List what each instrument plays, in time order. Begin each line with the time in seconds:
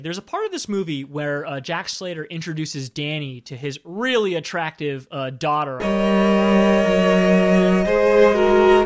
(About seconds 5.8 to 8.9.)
5.80 cello G3, viola A#4, violin C#5 D#5
6.85 cello F#3
7.85 cello G#3, viola G#4, violin C5
8.34 viola F#4, violin A#4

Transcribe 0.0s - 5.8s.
There's a part of this movie where uh, Jack Slater introduces Danny to his really attractive uh, daughter.